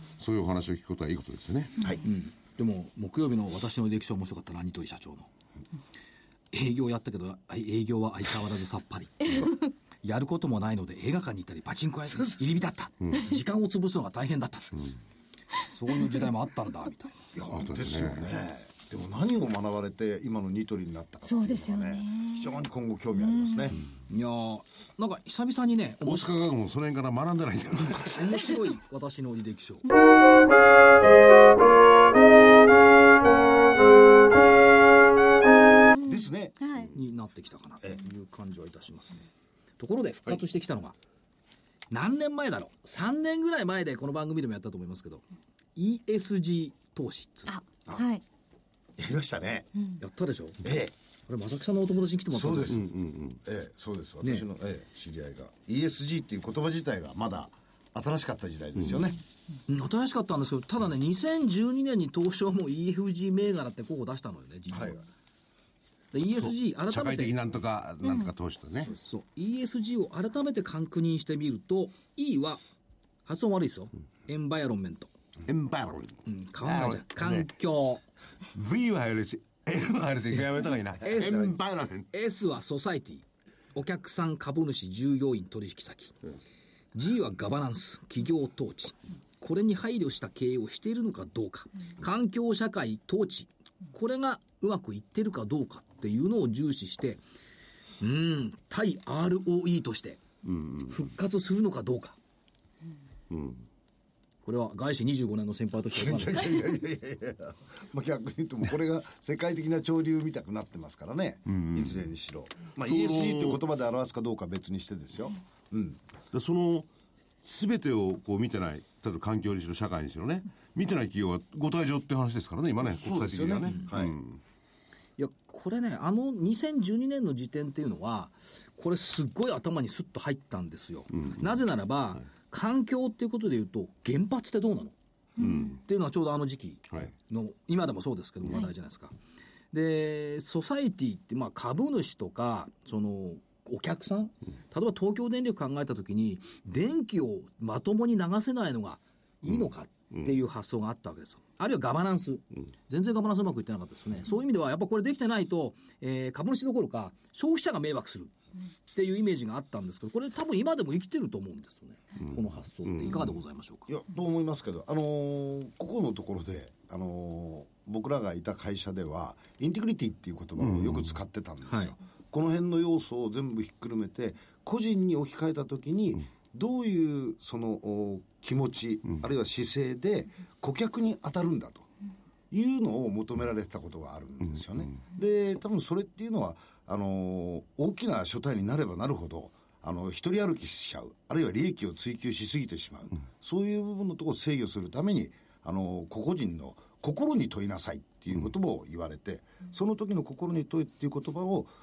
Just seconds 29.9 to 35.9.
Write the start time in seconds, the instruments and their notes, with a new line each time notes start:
29.90 tuba D#4, trombone F#4, horn A#4, trumpet F#5
30.20 horn C5
30.47 tuba C#4, trombone G#4, horn C#5, trumpet F5
31.00 tuba G#3, horn C5, trumpet D#5
31.29 trombone F#4
31.57 tuba A#3, trombone F4, horn A#4, trumpet C#5
32.09 tuba C4, trombone D#4, horn G#4, trumpet D#5
32.66 trombone C#4, tuba C#4, trumpet F5
33.21 tuba A#3, horn A#4, trumpet F#5
33.74 tuba G#3, trombone C4, horn G#4
34.30 trombone C#4, tuba C#4, trumpet F5
35.16 trumpet F#5
35.41 tuba C4, trombone D#4, trumpet G#5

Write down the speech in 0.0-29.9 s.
そういうお話を聞くことはいいことですよね。はい。でも、木曜日の私の履歴書面白かったな、ニトリ社長の。営業やったけど、あ営業は相変わらずさっぱり。やることもないので映画館に行ったりパチンコ屋に入り浸った。時間を潰すのが大変だった。そういう時代もあったんだ、みたいな。いや、ですよね。でも何を学ばれて今のニトリになったかっていうのがね、そうですよね非常に今後興味ありますね。いやーなんか久々にね、大塚学もその辺から学んでないんだよ。面白い私の履歴書